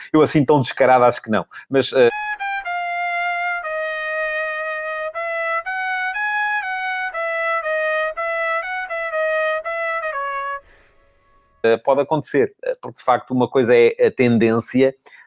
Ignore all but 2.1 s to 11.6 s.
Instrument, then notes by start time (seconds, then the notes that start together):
trumpet
2.10 G#5
2.39 G5
2.64 F5
3.63 D#5
5.13 E5
5.65 F#5
6.14 G#5
6.62 F#5
7.13 E5
7.62 D#5
8.16 E5
8.62 F#5
8.89 E5
9.11 D#5
9.64 E5
10.01 D#5
10.12 C#5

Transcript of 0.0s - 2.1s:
Eu assim tão descarado acho que não, mas